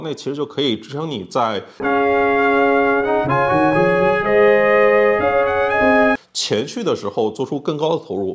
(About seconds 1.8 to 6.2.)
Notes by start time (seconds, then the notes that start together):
1.80 C#4 G#4 F5
3.03 D#4 F#5
3.23 C#3 F4 C#5 G#5
3.48 D#3 F#4
3.74 F3 G#4
3.99 F#3
4.21 G#3 C5 D#5
5.18 C#4 C#5 F5
5.46 F#5
5.70 D#5 G#5
5.80 C4